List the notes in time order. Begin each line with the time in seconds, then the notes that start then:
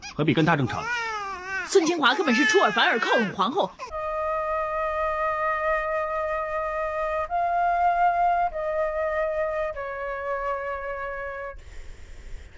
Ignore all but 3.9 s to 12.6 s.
3.90 D#5
7.28 F5
8.51 D#5
9.74 C#5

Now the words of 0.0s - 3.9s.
何必跟他争吵？孙清华根本是出尔反尔，靠拢皇后，